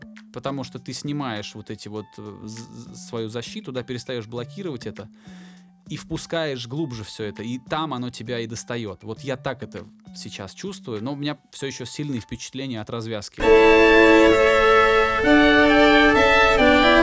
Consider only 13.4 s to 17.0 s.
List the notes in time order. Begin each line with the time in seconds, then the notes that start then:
13.40 A3 E4 C#5 A5
14.30 A4 E5
15.23 D4 D5 F#5
15.68 G5
16.14 C#4 E5 A5
16.57 B3 D4 D5 G5
16.83 E4